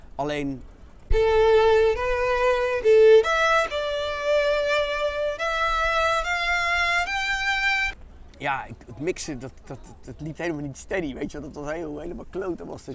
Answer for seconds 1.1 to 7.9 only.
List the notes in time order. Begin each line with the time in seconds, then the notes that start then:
1.12 A4
1.95 B4
2.83 A4
3.24 E5
3.70 D5
5.38 E5
6.24 F5
7.06 G5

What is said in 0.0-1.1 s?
Alleen,